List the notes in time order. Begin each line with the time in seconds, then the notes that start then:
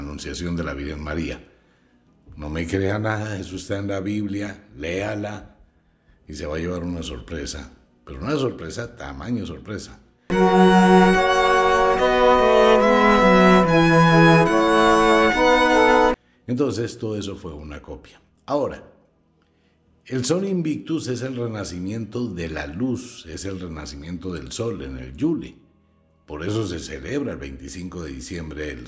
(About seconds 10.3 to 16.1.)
10.30 F#3 F#4 A#4 F#5
11.14 A#3 C#5
11.98 B3 B4 D#5
12.39 A3
12.80 G#3 B3 E5
13.21 F#3
13.63 E3 E4 G#5
14.08 G#4
14.45 A3 C#5 F#5
15.31 B3 D#4 B4
15.70 A4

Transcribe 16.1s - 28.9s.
Entonces todo eso fue una copia. Ahora, el Sol Invictus es el renacimiento de la luz, es el renacimiento del Sol en el Yule. Por eso se celebra el 25 de diciembre el